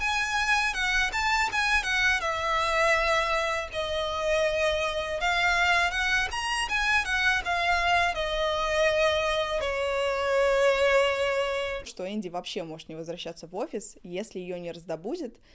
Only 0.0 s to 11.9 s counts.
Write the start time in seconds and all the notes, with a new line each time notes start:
0.00 G#5
0.73 F#5
1.12 A5
1.52 G#5
1.83 F#5
2.20 E5
3.72 D#5
5.20 F5
5.91 F#5
6.31 A#5
6.68 G#5
7.04 F#5
7.44 F5
8.14 D#5
9.60 C#5